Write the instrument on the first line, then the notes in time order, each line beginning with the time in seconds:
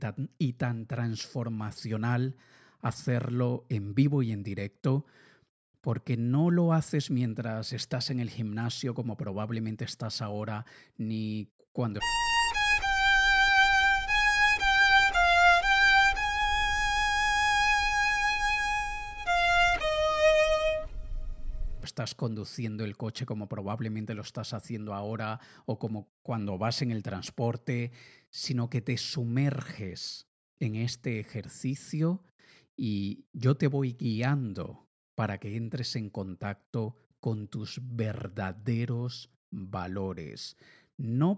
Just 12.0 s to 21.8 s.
violin
12.00 A#5
12.54 G#5
12.82 G5
14.07 G#5
14.59 G5
15.13 F5
15.62 G5
16.15 G#5
19.25 F5
19.80 D#5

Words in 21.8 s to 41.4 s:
estás conduciendo el coche como probablemente lo estás haciendo ahora o como cuando vas en el transporte, sino que te sumerges en este ejercicio y yo te voy guiando para que entres en contacto con tus verdaderos valores, no